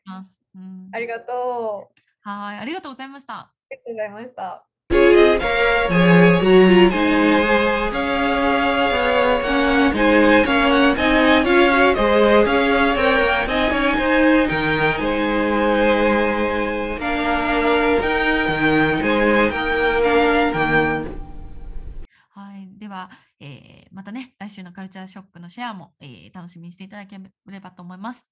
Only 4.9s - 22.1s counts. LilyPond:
<<
  \new Staff \with { instrumentName = "violin" } { \time 4/4 \tempo 4 = 119 cis''8 dis''8 f''4 gis''4 ais''4 | gis''2 f''2~ | f''4 fis''4 gis''4 f''8 fis''8 | gis''4 f''4 dis''4 f''4 |
g''4 gis''2 g''4 | gis''1 | f''2 g''2 | gis''4 g''4 f''4 g''4 | }
  \new Staff \with { instrumentName = "violin" } { \time 4/4 gis'4 cis''2. | c''2 cis''2~ | cis''2 c''4 cis''4 | dis''4 cis''4 c''4 cis''4~ |
cis''4 dis''8 cis''8 c''4 ais'4 | c''1 | ais'1 | c''4 ais'2. | }
  \new Staff \with { instrumentName = "viola" } { \time 4/4 f'4 ais'4 gis'4 fis'8 f'8 | dis'4 gis'2.~ | gis'4 cis'4 dis'4 cis'4 | dis'4 f'8 fis'8 gis'2 |
ais'4 dis'2.~ | dis'1 | d'2 dis'2~ | dis'2 d'4 ais4 | }
  \new Staff \with { instrumentName = "cello" } { \time 4/4 cis'8 c'8 ais4 f4 fis4 | gis2 cis'2 | b4 ais4 gis4 ais4 | c'4 cis'4 gis4 cis'4 |
c'8 ais8 c'8 cis'8 dis'4 dis4 | gis1 | ais2 dis'4 dis4 | gis4 ais2 dis4 | }
>>